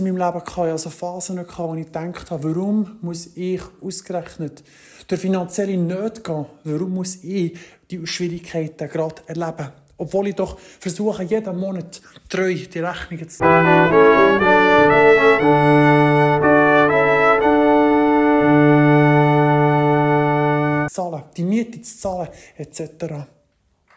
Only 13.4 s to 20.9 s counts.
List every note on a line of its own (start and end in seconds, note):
13.40 13.89 E3
13.40 13.64 E4
13.40 13.64 G4
13.40 13.91 B4
13.64 13.89 D4
13.64 13.86 F#4
13.86 14.14 A3
13.86 14.41 C#4
13.86 14.36 E4
13.86 14.39 C#5
14.16 14.39 G3
14.37 14.77 F#3
14.37 15.15 D4
14.37 20.87 A4
14.37 14.89 D5
14.77 14.90 D3
14.89 15.39 A3
14.89 15.39 E5
15.15 15.40 C#4
15.39 16.39 D3
15.39 16.41 D4
15.39 16.39 F#5
16.41 16.91 D4
16.41 16.89 F#4
16.41 16.89 D5
16.89 17.41 C#4
16.89 17.39 E4
16.89 17.39 E5
17.39 20.88 D4
17.39 18.40 D4
17.39 20.88 F#5
18.40 20.88 D3